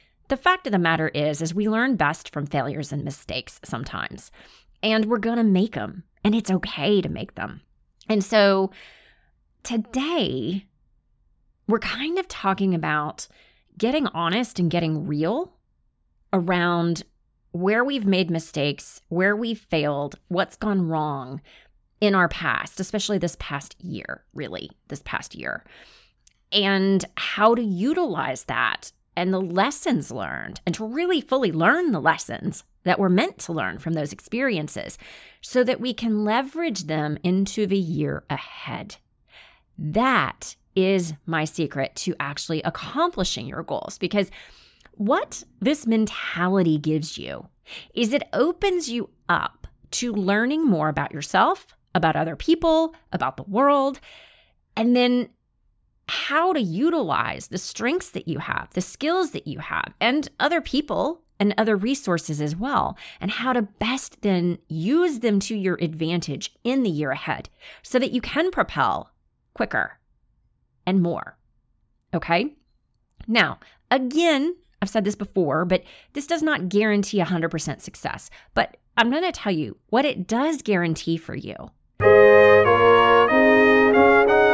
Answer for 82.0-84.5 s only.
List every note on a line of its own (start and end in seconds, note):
82.00 82.66 G#3
82.00 82.64 G#4
82.00 82.64 C5
82.00 82.64 D#5
82.64 83.30 A#3
82.64 83.28 F4
82.64 83.29 A#4
82.64 83.27 C#5
83.27 83.94 C4
83.27 83.93 D#4
83.27 84.54 G#4
83.27 83.92 D#5
83.92 84.25 C#4
83.92 84.54 C#4
83.92 84.25 F5
84.27 84.54 D#4
84.27 84.54 F#5